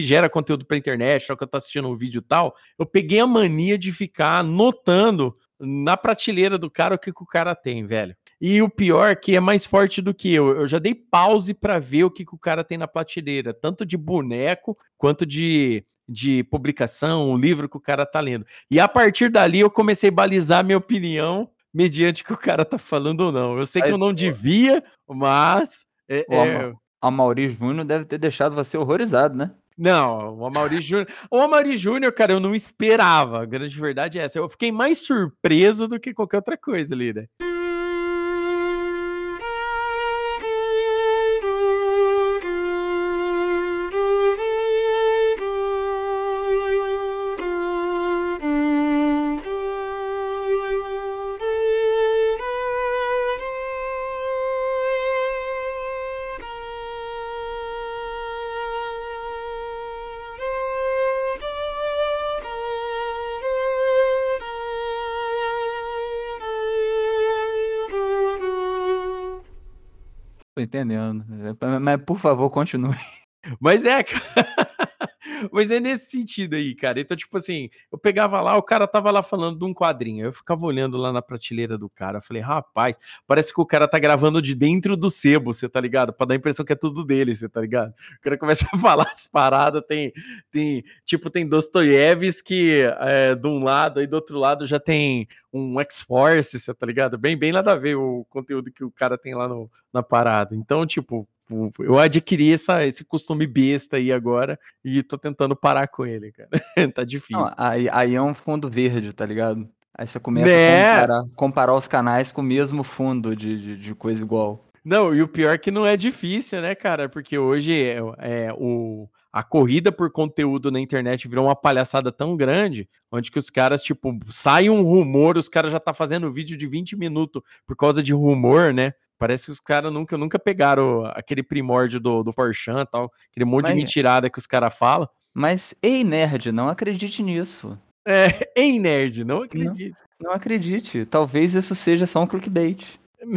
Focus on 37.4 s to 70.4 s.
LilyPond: \new Staff \with { instrumentName = "violin" } { \time 4/4 \tempo 4 = 60 f'2 ais'4 a'4 | g'4 f'4. g'8 a'4 | g'2 f'4 d'4 | g'2 a'4 b'4 |
c''2. ais'4~ | ais'2. c''4 | d''4 ais'4 c''4 ais'4~ | ais'4 a'4. g'8 fis'4 | }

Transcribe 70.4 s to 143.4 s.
Tô entendendo. Mas, por favor, continue. Mas é, cara. Mas é nesse sentido aí, cara. Então, tipo assim, eu pegava lá, o cara tava lá falando de um quadrinho. Eu ficava olhando lá na prateleira do cara. Falei, rapaz, parece que o cara tá gravando de dentro do sebo, você tá ligado? Pra dar a impressão que é tudo dele, você tá ligado? O cara começa a falar as paradas, tem, tem tipo, tem Dostoiévski é, de um lado, aí do outro lado já tem um X-Force, você tá ligado? Bem, bem nada a ver o conteúdo que o cara tem lá no, na parada. Então, tipo, Eu adquiri essa, esse costume besta aí agora e tô tentando parar com ele, cara. tá difícil. Não, aí, aí é um fundo verde, tá ligado? Aí você começa Né? a comparar, comparar os canais com o mesmo fundo de, de, de coisa igual. Não, e o pior é que não é difícil, né, cara? Porque hoje é, é, o, a corrida por conteúdo na internet virou uma palhaçada tão grande, onde que os caras, tipo, sai um rumor, os caras já tá fazendo vídeo de 20 minutos por causa de rumor, né? Parece que os caras nunca, nunca pegaram aquele primórdio do, do Forchan e tal, aquele monte de Mas- mentirada que os caras falam. Mas, ei, nerd, não acredite nisso. É, ei, nerd, não acredito. Não acredite. Talvez isso seja só um clickbait.